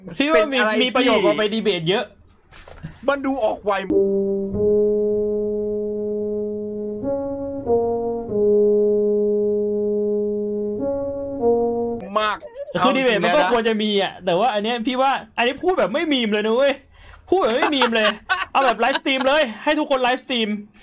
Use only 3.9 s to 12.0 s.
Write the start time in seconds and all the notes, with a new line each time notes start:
3.90 G3
4.53 G#3
7.02 C#4
7.66 A#3
8.28 G#3
10.78 C#4
11.39 A#3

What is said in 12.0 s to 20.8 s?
มากคือดีเบตมันก็อาจริงๆะควรจะมีอะแต่ว่า อันเนี้ยพี่ว่าอันนี้พูดแบบไม่มีมเลยนะเว้ยพูดแบบไม่มีมเลยเอาแบบไลฟ์สตรีมเลย ให้ทุกคนไลฟ์สตรีม